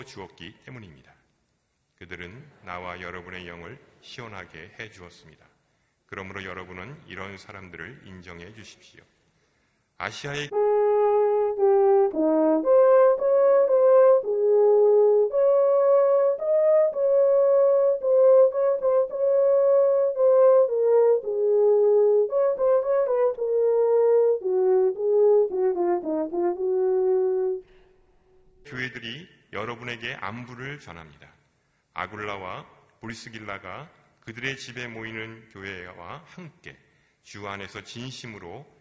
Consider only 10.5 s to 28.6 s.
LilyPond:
\new Staff \with { instrumentName = "horn" } { \time 4/4 \tempo 4 = 112 gis'2 g'4 dis'4 | c''4 cis''4 c''4 gis'4~ | gis'4 cis''2 dis''4 | cis''2 c''4 cis''8 c''8 |
cis''2 c''4 ais'4 | gis'2 cis''8 c''8 cis''8 b'8 | ais'2 fis'4 gis'4 | fis'8 f'8 dis'8 f'8 fis'2 | }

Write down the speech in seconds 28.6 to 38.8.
교회들이 여러분에게 안부를 전합니다. 아굴라와 브리스길라가 그들의 집에 모이는 교회와 함께 주 안에서 진심으로